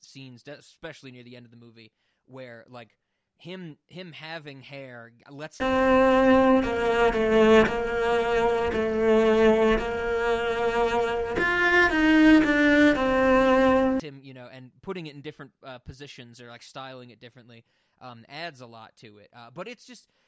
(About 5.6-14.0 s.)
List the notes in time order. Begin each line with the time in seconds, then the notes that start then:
5.60 C4
6.63 A#3
7.13 A3
7.66 A#3
8.73 A3
9.78 A#3
11.38 F4
11.90 D#4
12.44 D4
12.95 C4